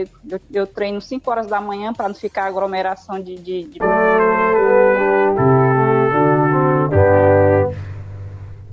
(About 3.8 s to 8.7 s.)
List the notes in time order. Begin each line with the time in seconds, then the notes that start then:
3.80 F#3 A3 A4 D5
4.18 C5
4.54 G3 B4
4.61 B3
4.95 D4 G4
5.35 C3 E4 A4
5.74 A3
6.11 D3 D4 F#4
6.51 C4
6.89 G2 B3 D4 G4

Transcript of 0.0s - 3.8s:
Eu, eu, eu treino 5 horas da manhã para não ficar aglomeração de, de, de